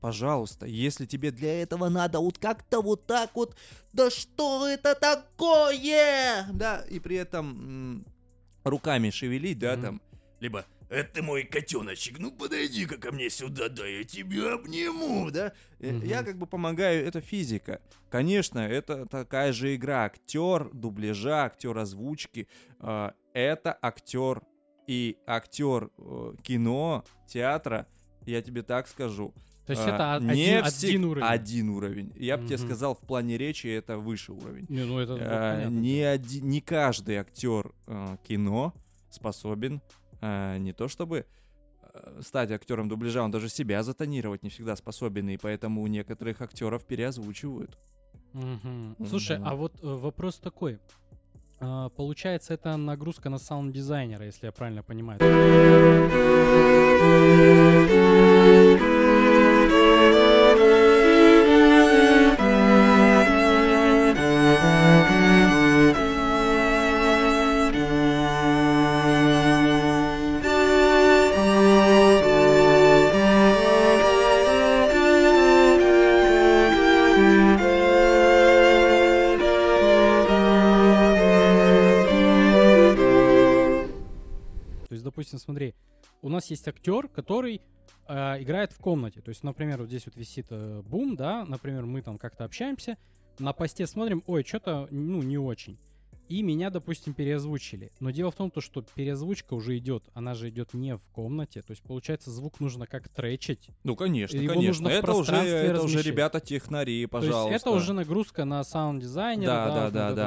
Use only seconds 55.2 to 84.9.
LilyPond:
<<
  \new Staff \with { instrumentName = "violin" } { \time 4/4 \tempo 4 = 67 e'4 b'2 a'4 | b'4 cis''8 d''8 e''4 fis''4 | e''2 fis''2 | e''2 fis''2~ |
fis''4 a''4 ais''4 a''4 | ais''2 a''4 g''4~ | g''4 f''2 d''4 | dis''2 d''4 c''4 | }
  \new Staff \with { instrumentName = "violin" } { \time 4/4 b4 fis'4 g'4 fis'4 | e'2 a'2 | b'4 a'2.~ | a'1~ |
a'4 d''2.~ | d''1 | g'4 c''2 ais'4~ | ais'4 c''4. b'8 g'4 | }
  \new Staff \with { instrumentName = "viola" } { \time 4/4 g4 b4 e'4 cis'4 | b4 a4. e'8 d'8 cis'8 | b4 cis'4 d'2 | cis'2 d'2~ |
d'4 fis'4 g'4 fis'4 | g'2 f'2 | e'4 f'2. | g'4 a'4 d'8 g'16 f'16 e'4 | }
  \new Staff \with { instrumentName = "cello" } { \time 4/4 e4 dis4 e4 fis4 | gis4 a8 b8 cis'4 d'4 | g4 a4 d8 e8 fis8 d8 | a2 d2~ |
d4 d'4 g4 d4 | g8 a8 ais8 c'8 d'8 c'8 ais8 a8 | ais8 g8 a2 ais8 gis8 | g4 fis4 g4 c4 | }
>>